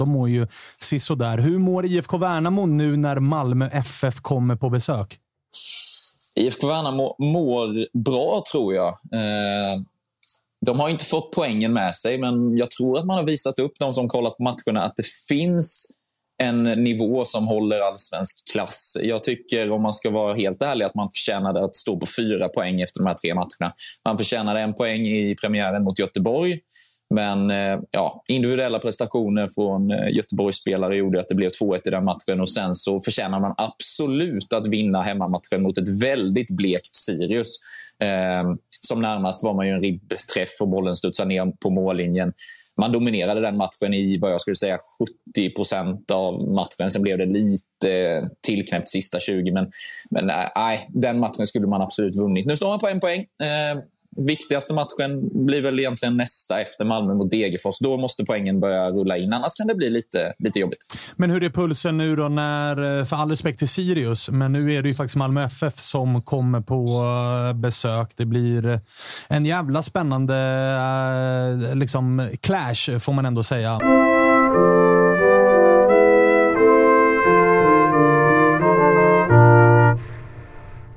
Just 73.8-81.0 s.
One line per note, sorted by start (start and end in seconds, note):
73.80 75.17 C4
73.80 74.51 C4
73.80 74.48 E4
73.80 74.49 E5
74.50 75.17 F3
74.50 75.18 A4
74.50 75.88 D5
75.17 75.85 G3
75.17 76.53 B3
75.17 75.52 G4
75.52 75.86 F4
75.86 76.54 G#3
75.86 77.22 E4
75.86 76.55 E5
76.55 77.24 A3
76.55 77.23 C4
76.55 77.91 C5
77.22 77.59 F3
77.22 78.60 F4
77.22 77.90 A4
77.60 77.92 D#3
77.90 78.26 D3
77.90 78.58 A#4
77.90 78.60 D5
78.27 78.58 D#3
78.58 79.26 F3
78.58 78.77 D#4
78.58 79.26 A4
78.58 79.29 C5
78.78 78.94 D4
78.94 79.28 D#4
79.26 79.97 A#2
79.26 79.96 D4
79.26 79.94 F4
79.26 79.97 A#4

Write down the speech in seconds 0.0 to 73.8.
De mår ju sisådär. Hur mår IFK Värnamo nu när Malmö FF kommer på besök? IFK Värnamo mår bra, tror jag. Eh, de har inte fått poängen med sig, men jag tror att man har visat upp, de som kollat på matcherna, att det finns en nivå som håller allsvensk klass. Jag tycker, om man ska vara helt ärlig, att man förtjänade att stå på fyra poäng efter de här tre matcherna. Man förtjänade en poäng i premiären mot Göteborg. Men eh, ja, individuella prestationer från eh, Göteborgs spelare gjorde att det blev 2-1 i den matchen. Och Sen så förtjänar man absolut att vinna hemmamatchen mot ett väldigt blekt Sirius. Eh, som närmast var man ju en ribbträff och bollen studsade ner på mållinjen man dominerade den matchen i vad jag skulle säga 70 procent av matchen. Sen blev det lite tillknäppt sista 20, men, men äh, nej, den matchen skulle man absolut vunnit. Nu står man på en poäng. Eh, viktigaste matchen blir väl egentligen nästa efter Malmö mot Degerfors. Då måste poängen börja rulla in, annars kan det bli lite, lite jobbigt. Men hur är pulsen nu då när, för all respekt till Sirius, men nu är det ju faktiskt Malmö FF som kommer på besök. Det blir en jävla spännande liksom, clash, får man ändå säga.